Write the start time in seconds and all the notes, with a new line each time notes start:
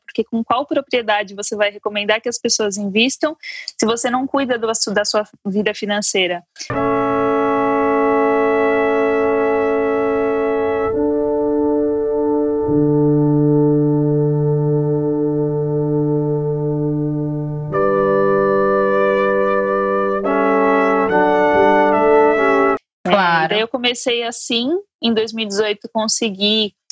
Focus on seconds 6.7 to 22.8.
6.70 A3 C#4 A4 E5
10.91 D4 F#5
12.67 D3
17.70 G3 B4 D5
20.24 C#4 A4 E5
21.08 F#3 D4 F#5
21.53 G3
21.92 A3 E5
22.36 C#4 G4